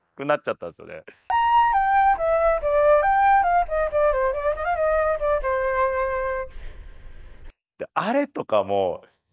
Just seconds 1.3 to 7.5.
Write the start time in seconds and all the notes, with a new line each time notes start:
1.30 A#5
1.73 G5
2.17 E5
2.61 D5
3.02 G5
3.42 F5
3.68 D#5
3.91 D5
4.12 C5
4.33 D5
4.56 D#5
4.64 F5
4.75 D#5
5.19 D5
5.42 C5